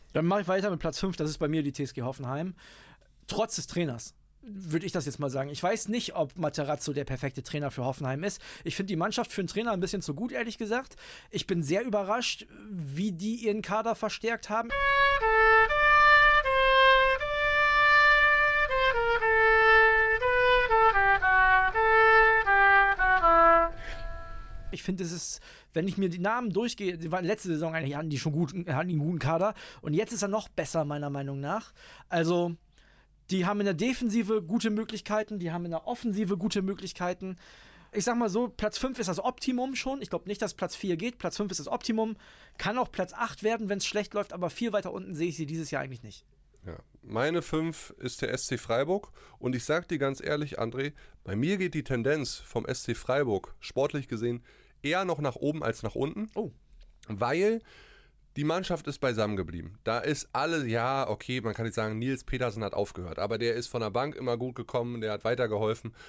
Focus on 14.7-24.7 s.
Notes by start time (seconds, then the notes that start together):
14.70 C#5
15.20 A4
15.68 D5
16.43 C5
17.19 D5
18.69 C5
18.93 A#4
19.20 A4
20.20 B4
20.69 A4
20.92 G4
21.21 F#4
21.74 A4
22.45 G4
22.98 F#4
23.20 E4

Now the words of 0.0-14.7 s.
Dann mache ich weiter mit Platz 5, das ist bei mir die TSG Hoffenheim. Trotz des Trainers würde ich das jetzt mal sagen. Ich weiß nicht, ob Materazzo der perfekte Trainer für Hoffenheim ist. Ich finde die Mannschaft für einen Trainer ein bisschen zu gut, ehrlich gesagt. Ich bin sehr überrascht, wie die ihren Kader verstärkt haben.